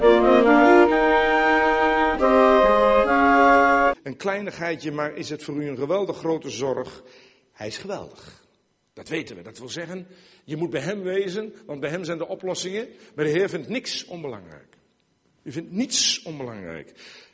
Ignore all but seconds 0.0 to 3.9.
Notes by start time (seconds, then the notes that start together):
0.00 A#3 F4 D5
0.21 C4 D#5
0.42 D4 A#4 F5
0.65 F4
0.86 D#4 G5
2.18 C4 G4 C5 D#5
2.62 G#3 G#4
3.03 C#4 C#5 F5